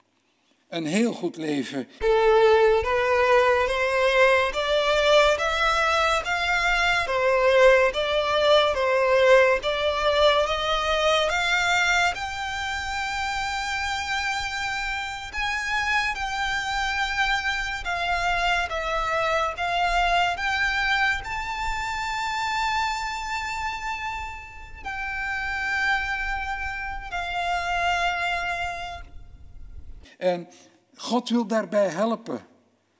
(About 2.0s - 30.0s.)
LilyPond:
\new Staff \with { instrumentName = "violin" } { \time 4/4 \tempo 4 = 71 a'4 b'4 c''4 d''4 | e''4 f''4 c''4 d''4 | c''4 d''4 dis''4 f''4 | g''2.~ g''8. gis''16~ |
gis''8. g''2 f''4 e''16~ | e''8. f''4 g''4 a''4~ a''16~ | a''2. g''4~ | g''4.~ g''16 f''2~ f''16 | }